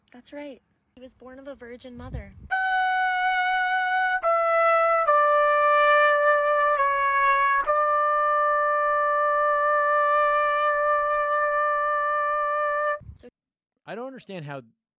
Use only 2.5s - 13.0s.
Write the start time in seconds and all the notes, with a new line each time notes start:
2.50 F#5
4.22 E5
5.06 D5
6.77 C#5
7.66 D5